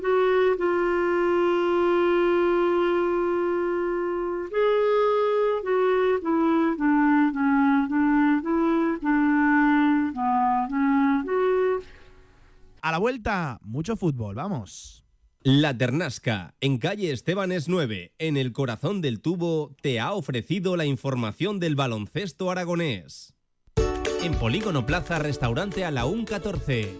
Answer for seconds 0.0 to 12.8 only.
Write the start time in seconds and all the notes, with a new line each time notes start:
0.00 F#4
0.57 F4
4.50 G#4
5.62 F#4
6.21 E4
6.76 D4
7.31 C#4
7.87 D4
8.41 E4
9.02 D4
10.12 B3
10.67 C#4
11.24 F#4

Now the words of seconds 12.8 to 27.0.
A la vuelta, mucho fútbol, vamos. La Ternasca, en calle Estebanes 9, en el corazón del tubo, te ha ofrecido la información del baloncesto aragonés. En Polígono Plaza, restaurante a la 14.